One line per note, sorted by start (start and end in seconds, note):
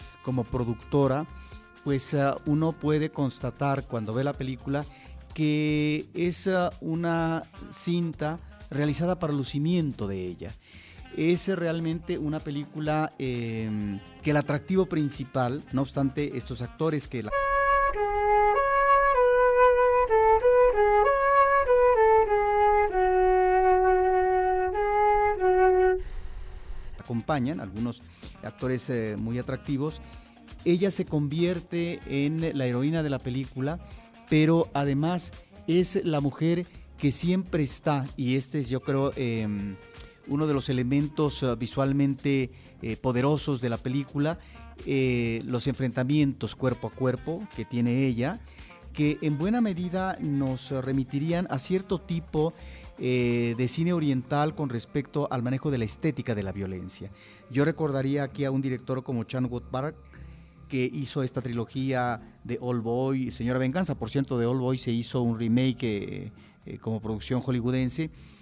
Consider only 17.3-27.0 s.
17.30 17.92 C#5
17.95 18.54 G#4
18.54 19.14 C#5
19.14 20.07 B4
20.09 20.40 A4
20.41 20.72 B4
20.73 21.03 G#4
21.03 21.65 C#5
21.65 21.95 B4
21.95 22.26 A4
22.26 22.88 G#4
22.89 24.73 F#4
24.73 25.35 G#4
25.36 25.98 F#4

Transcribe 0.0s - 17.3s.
como productora, pues eh, uno puede constatar cuando ve la película que es eh, una cinta realizada para lucimiento de ella es realmente una película em, que el atractivo principal, no obstante estos actores que la